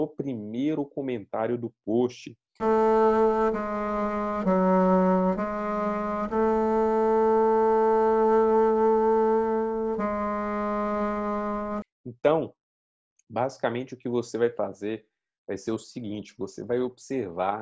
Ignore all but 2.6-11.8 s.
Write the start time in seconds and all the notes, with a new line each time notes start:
2.60 A3
3.52 G#3
4.45 F#3
5.36 G#3
6.30 A3
9.97 G#3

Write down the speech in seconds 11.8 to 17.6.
Então, basicamente o que você vai fazer vai ser o seguinte, você vai observar